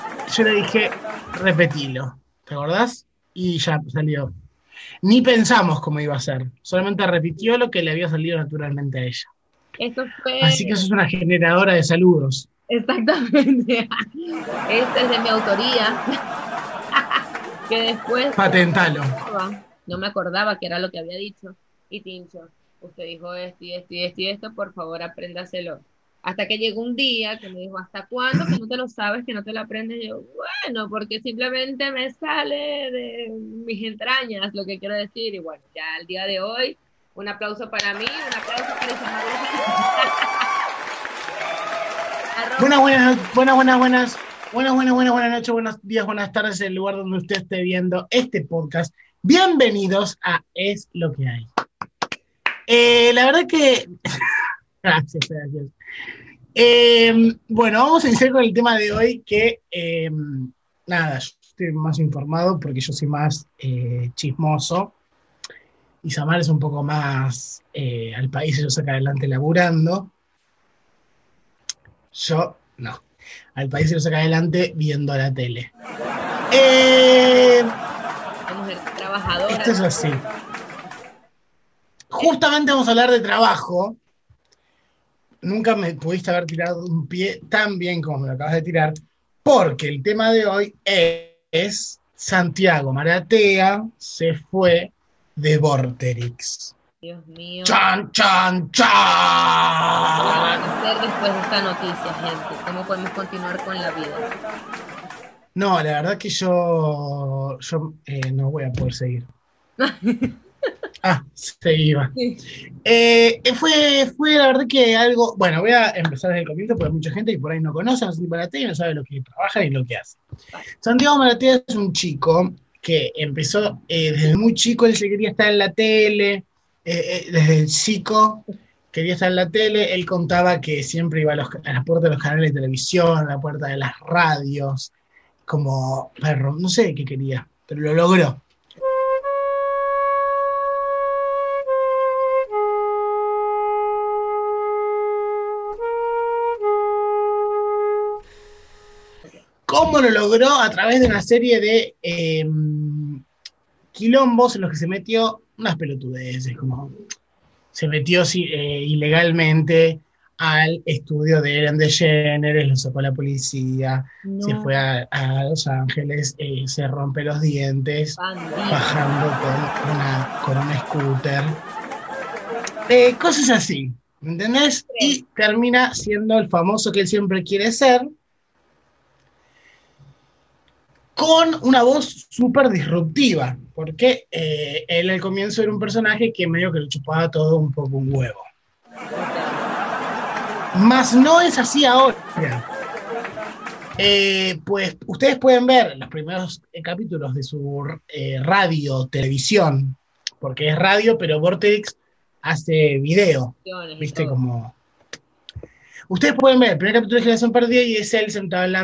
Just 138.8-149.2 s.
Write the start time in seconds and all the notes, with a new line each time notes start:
138.80 C5
139.20 C#5
141.64 C5
142.46 G#4
145.77 A#4
146.57 G#4